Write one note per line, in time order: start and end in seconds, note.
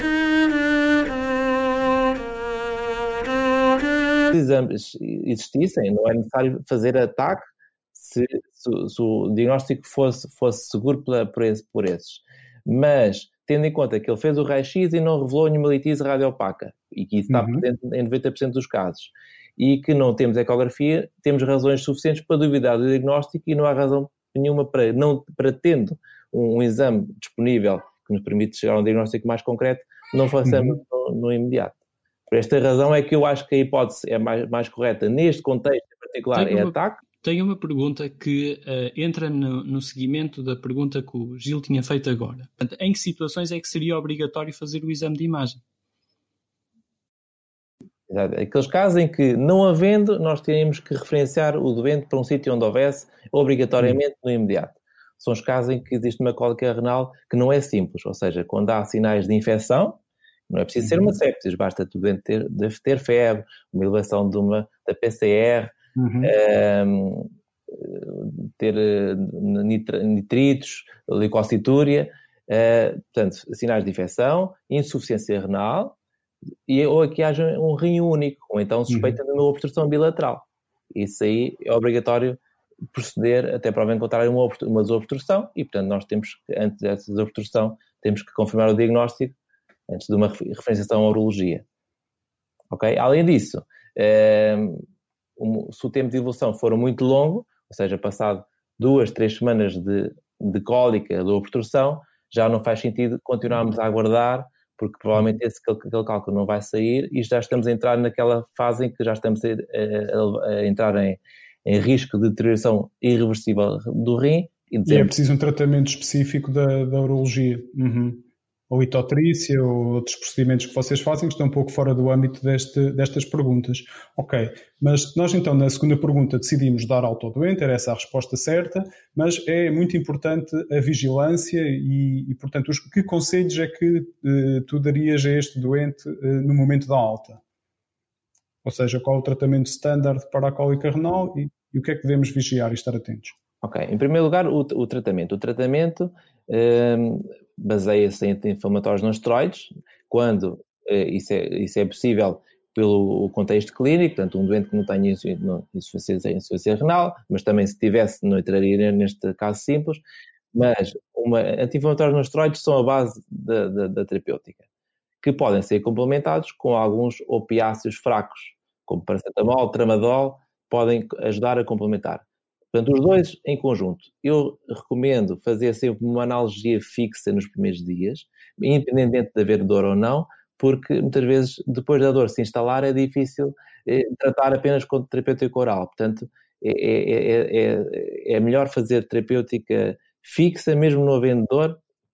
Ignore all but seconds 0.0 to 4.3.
0.00 0.50 D#4
0.50 1.05 D4
1.08 2.16 C4
2.16 3.25 A#3
3.25 3.80 C4
3.80 4.33 D4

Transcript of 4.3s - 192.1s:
exames existissem, não é necessário fazer ataque se, se, se o diagnóstico fosse, fosse seguro por, por, esse, por esses. Mas, tendo em conta que ele fez o raio-x e não revelou nenhuma litise radiopaca, e que isso está uhum. presente em 90% dos casos, e que não temos ecografia, temos razões suficientes para duvidar do diagnóstico e não há razão nenhuma para, não, para tendo um, um exame disponível que nos permite chegar a um diagnóstico mais concreto, não façamos uhum. no, no imediato. Por esta razão é que eu acho que a hipótese é mais, mais correta neste contexto em particular é uma, ataque. Tenho uma pergunta que uh, entra no, no seguimento da pergunta que o Gil tinha feito agora. Em que situações é que seria obrigatório fazer o exame de imagem? Exato. Aqueles casos em que, não havendo, nós teríamos que referenciar o doente para um sítio onde houvesse, obrigatoriamente no imediato. São os casos em que existe uma cólica renal que não é simples, ou seja, quando há sinais de infecção, não é preciso ser uma uhum. sepsis, basta tu ter, deve ter febre, uma elevação de uma, da PCR, uhum. um, ehm, ter eh, nitritos, leucocitúria, uh, portanto, sinais de infecção, insuficiência renal, e, ou que haja um rim único, ou então suspeita uhum. de uma obstrução bilateral. Isso aí é obrigatório proceder até prova em contrário uma, uma desobstrução e, portanto, nós temos que, antes dessa desobstrução, temos que confirmar o diagnóstico antes de uma referenciação à urologia. Ok? Além disso, ehm, se o tempo de evolução for muito longo, ou seja, passado duas, três semanas de, de cólica, de obstrução, já não faz sentido continuarmos a aguardar, porque provavelmente esse, aquele cálculo não vai sair e já estamos a entrar naquela fase em que já estamos a, a, a entrar em, em risco de deterioração irreversível do rim. E, e é preciso um tratamento específico da, da urologia. Uhum ou litotrícia ou outros procedimentos que vocês fazem que estão um pouco fora do âmbito deste, destas perguntas. Ok, mas nós então na segunda pergunta decidimos dar alta ao doente, era essa a resposta certa, mas é muito importante a vigilância e, e portanto, os, que conselhos é que eh, tu darias a este doente eh, no momento da alta? Ou seja, qual o tratamento standard para a cólica renal e, e o que é que devemos vigiar e estar atentos? Ok, em primeiro lugar, o, o tratamento. O tratamento um, baseia-se em anti-inflamatórios não esteroides, quando uh, isso, é, isso é possível pelo contexto clínico, portanto, um doente que não tenha insuficiência, insuficiência renal, mas também se tivesse, não entraria neste caso simples, mas anti-inflamatórios não esteroides são a base da, da, da, terapêutica, que podem ser complementados com alguns opiáceos fracos, como paracetamol, tramadol, podem ajudar a complementar. Portanto, os dois em conjunto. Eu recomendo fazer sempre uma analgesia fixa nos primeiros dias, independentemente de haver dor ou não, porque muitas vezes, depois da dor se instalar, é difícil eh, tratar apenas com terapêutica oral. Portanto, é, é, é, é, melhor fazer terapêutica fixa, mesmo no havendo dor,